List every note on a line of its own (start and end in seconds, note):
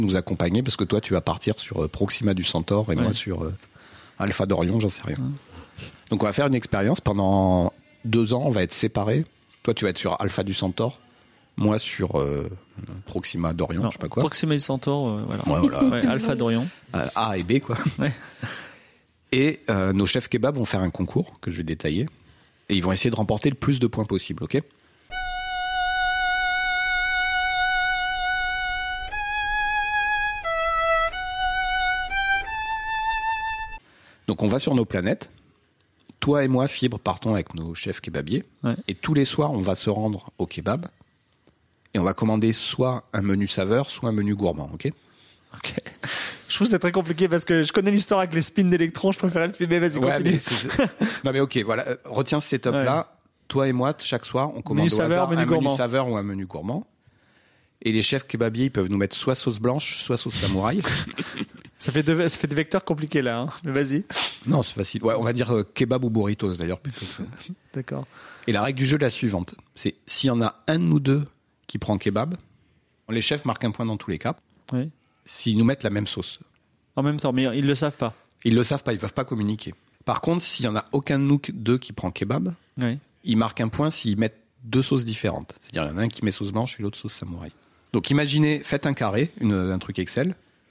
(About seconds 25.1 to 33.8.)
25.10 29.10 F#5
29.11 30.43 G#5
30.43 31.10 E5
31.12 32.09 F#5
32.09 32.43 G5
32.45 33.78 A5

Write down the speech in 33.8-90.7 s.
Donc on va sur nos planètes. Toi et moi, Fibre, partons avec nos chefs kebabiers. Et tous les soirs, on va se rendre au kebab. Et on va commander soit un menu saveur, soit un menu gourmand, ok? Ok. Je trouve que c'est très compliqué parce que je connais l'histoire avec les spins d'électrons, je préfère le spin, mais vas-y, Ouais, continue. mais non mais ok, voilà. euh, Retiens ce setup-là. Toi et moi, chaque soir, on commande Menu au saveur, hasard menu un menu gourmand. saveur ou un menu gourmand. Et les chefs kebabiers, ils peuvent nous mettre soit sauce blanche, soit sauce samouraï. Ça fait deux, ça fait des vecteurs compliqués là, hein. Mais vas-y. Non, c'est facile. Ouais, on va dire euh, kebab ou burritos d'ailleurs. D'accord. Et la règle du jeu est la suivante. C'est s'il y en a un de nous deux qui prend kebab, les chefs marquent un point dans tous les cas. Oui. S'ils nous mettent la même sauce. En même temps, mais ils le savent pas. Ils le savent pas, ils peuvent pas communiquer. Par contre, s'il y en a aucun de nous deux qui prend kebab, Oui. ils marquent un point s'ils mettent deux sauces différentes. C'est-à-dire, il y en a un qui met sauce blanche et l'autre sauce samouraï. Donc, imaginez, faites un carré, une, un truc Excel.